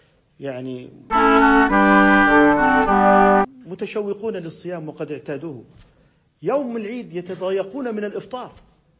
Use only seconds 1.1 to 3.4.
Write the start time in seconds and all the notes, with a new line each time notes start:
1.10 A3 C#4 E4 A4
1.40 F#4
1.68 G3 D4 G4 B4
2.24 D3 A4
2.56 C4 F#4
2.85 G3 B3 D4 G4